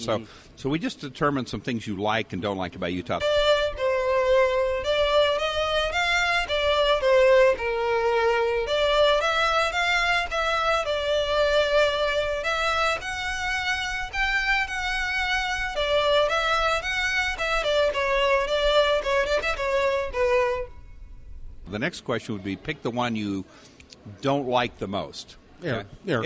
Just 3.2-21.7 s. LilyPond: \new Staff \with { instrumentName = "violin" } { \time 4/4 \tempo 4 = 110 d''4 c''2 d''4 | dis''4 f''4 d''4 c''4 | ais'2 d''4 e''4 | f''4 e''4 d''2~ |
d''4 e''4 fis''2 | g''4 fis''2 d''4 | e''4 fis''4 e''8 d''8 cis''4 | d''4 cis''8 d''16 e''16 cis''4 b'4 | }